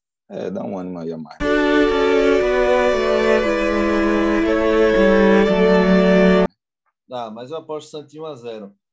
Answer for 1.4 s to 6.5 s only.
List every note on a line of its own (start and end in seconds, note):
1.40 1.89 D4
1.40 3.43 F#4
1.40 2.41 A4
1.40 4.45 D5
1.89 2.40 C#4
2.41 2.92 B3
2.41 4.44 B4
2.92 3.42 A3
3.42 4.42 G#3
3.42 5.47 E4
4.42 4.93 A3
4.42 6.46 A4
4.42 5.44 C#5
4.96 5.47 G3
5.44 6.46 F#3
5.44 6.46 A3
5.44 6.46 D5